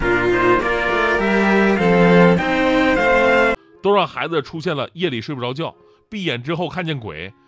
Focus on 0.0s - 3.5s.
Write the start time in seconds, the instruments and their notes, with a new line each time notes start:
0.00 cello A#2 D4, violin F4, trumpet A#4
0.29 cello D#4, trumpet C5
0.59 cello A#3 F4, violin A#4, trumpet D5
0.90 cello A3
1.18 cello G3 G4, trumpet E5
1.76 cello F3 C4, violin A4, trumpet F5
2.37 cello C4 D#4, violin C5, trumpet G5
2.96 cello A3 C4, trumpet F5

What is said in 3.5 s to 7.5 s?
都让孩子出现了夜里睡不着觉、闭眼之后看见鬼，